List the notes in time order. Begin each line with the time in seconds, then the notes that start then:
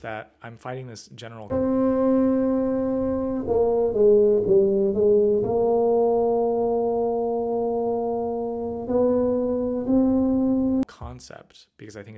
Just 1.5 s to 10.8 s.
1.50 C4
3.47 A#3
3.93 G#3
4.46 G3
4.93 G#3
5.43 A#3
8.87 B3
9.86 C4